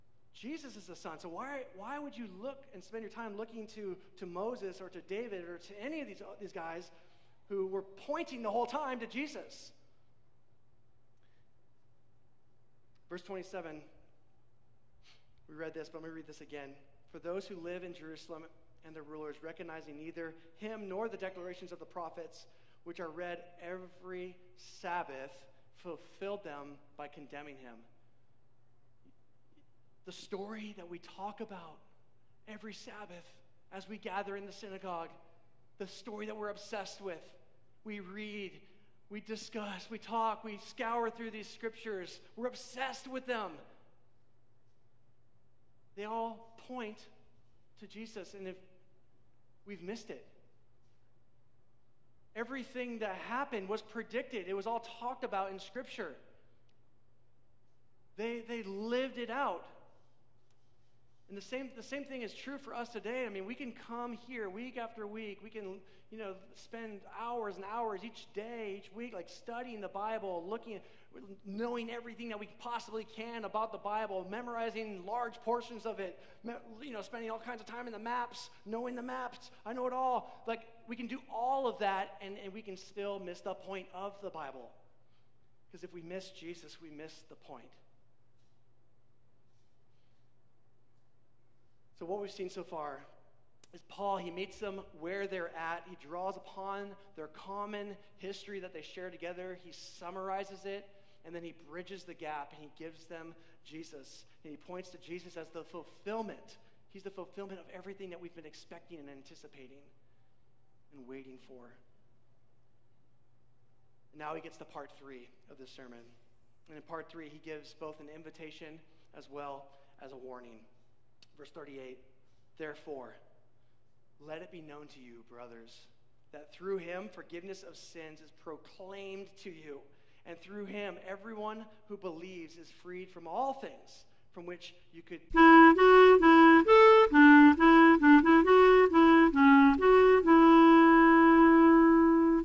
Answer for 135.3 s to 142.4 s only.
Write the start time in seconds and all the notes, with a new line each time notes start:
135.33 E4
135.75 F#4
136.19 E4
136.64 A4
137.10 D4
137.56 E4
137.99 D4
138.22 E4
138.43 F#4
138.90 E4
139.31 C#4
139.78 F#4
140.22 E4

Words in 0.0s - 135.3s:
Jesus is the Son. So why, why would you look and spend your time looking to, to Moses or to David or to any of these, these guys who were pointing the whole time to Jesus. Verse 27, we read this, but let me read this again. For those who live in Jerusalem and their rulers, recognizing neither him nor the declarations of the prophets, which are read every Sabbath, fulfilled them by condemning him. The story that we talk about every Sabbath as we gather in the synagogue the story that we're obsessed with. We read, we discuss, we talk, we scour through these scriptures. We're obsessed with them. They all point to Jesus, and if we've missed it, everything that happened was predicted, it was all talked about in Scripture. They, they lived it out. And the same, the same thing is true for us today. I mean, we can come here week after week. We can, you know, spend hours and hours each day, each week, like studying the Bible, looking, knowing everything that we possibly can about the Bible, memorizing large portions of it, you know, spending all kinds of time in the maps, knowing the maps. I know it all. Like, we can do all of that, and, and we can still miss the point of the Bible. Because if we miss Jesus, we miss the point. So, what we've seen so far is Paul, he meets them where they're at. He draws upon their common history that they share together. He summarizes it, and then he bridges the gap and he gives them Jesus. And he points to Jesus as the fulfillment. He's the fulfillment of everything that we've been expecting and anticipating and waiting for. And now he gets to part three of the sermon. And in part three, he gives both an invitation as well as a warning. Verse 38 Therefore, let it be known to you, brothers, that through him forgiveness of sins is proclaimed to you. And through him, everyone who believes is freed from all things from which you could